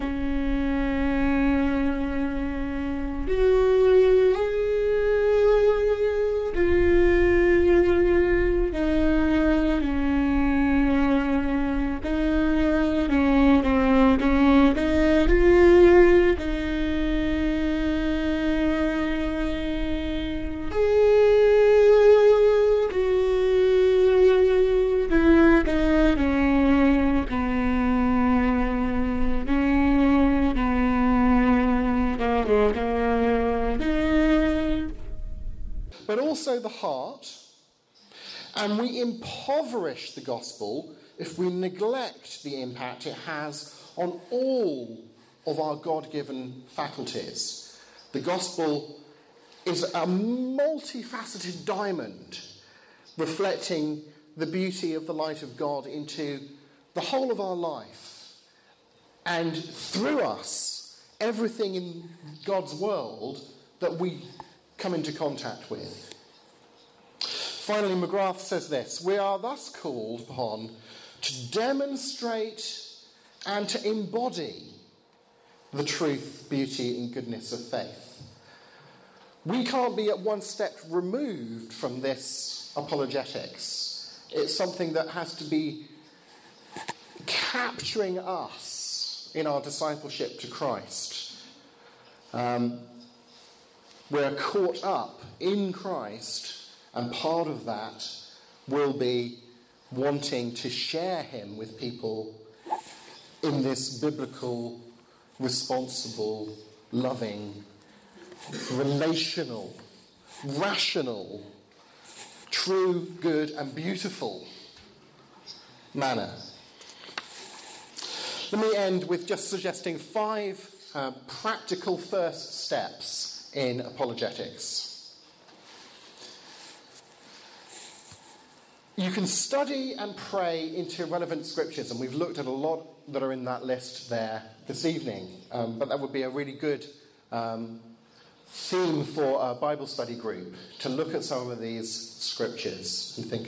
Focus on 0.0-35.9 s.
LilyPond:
\new Staff \with { instrumentName = "viola" } { \time 4/4 \tempo 4 = 55 cis'2. fis'4 | gis'2 f'2 | dis'4 cis'2 dis'4 | cis'8 c'8 cis'8 dis'8 f'4 dis'4~ |
dis'2. gis'4~ | gis'4 fis'2 e'8 dis'8 | cis'4 b2 cis'4 | b4. ais16 gis16 ais4 dis'4 | }